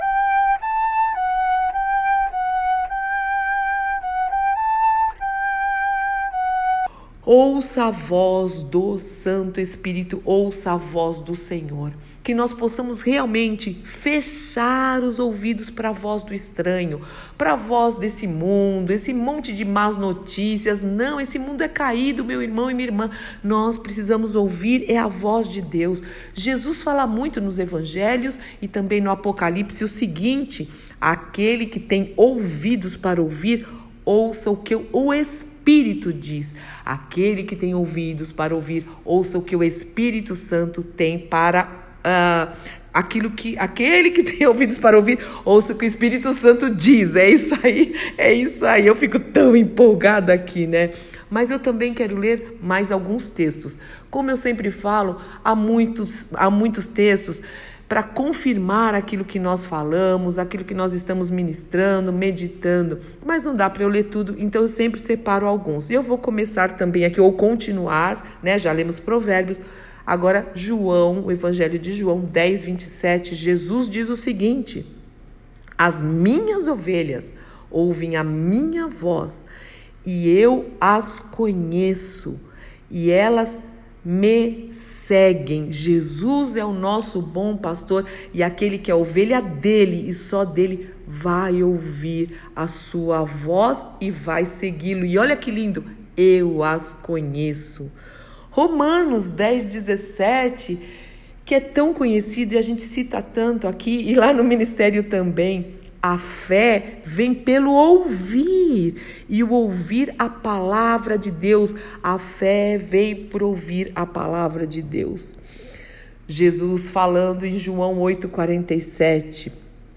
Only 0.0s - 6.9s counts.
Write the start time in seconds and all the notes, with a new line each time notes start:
0.00 G5
0.61 A5
1.14 F#5
1.72 G5
2.30 F#5
2.88 G5
4.00 F#5
4.30 G5
4.54 A5
5.19 G5
6.30 F#5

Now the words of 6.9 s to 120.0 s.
Ouça a voz do Santo Espírito, ouça a voz do Senhor que nós possamos realmente fechar os ouvidos para a voz do estranho, para a voz desse mundo, esse monte de más notícias. Não, esse mundo é caído, meu irmão e minha irmã. Nós precisamos ouvir é a voz de Deus. Jesus fala muito nos evangelhos e também no Apocalipse o seguinte: aquele que tem ouvidos para ouvir, ouça o que o Espírito diz. Aquele que tem ouvidos para ouvir, ouça o que o Espírito Santo tem para uh, aquilo que aquele que tem ouvidos para ouvir, ouça o que o Espírito Santo diz. É isso aí, é isso aí. Eu fico tão empolgada aqui, né? Mas eu também quero ler mais alguns textos. Como eu sempre falo, há muitos, há muitos textos para confirmar aquilo que nós falamos, aquilo que nós estamos ministrando, meditando. Mas não dá para eu ler tudo, então eu sempre separo alguns. E eu vou começar também aqui, ou continuar, né? Já lemos Provérbios Agora, João, o Evangelho de João 10, 27, Jesus diz o seguinte: As minhas ovelhas ouvem a minha voz, e eu as conheço, e elas me seguem. Jesus é o nosso bom pastor e aquele que é ovelha dele e só dele vai ouvir a sua voz e vai segui-lo. E olha que lindo, eu as conheço. Romanos 10, 17, que é tão conhecido e a gente cita tanto aqui e lá no ministério também. A fé vem pelo ouvir e o ouvir a palavra de Deus. A fé vem por ouvir a palavra de Deus. Jesus falando em João 8,47: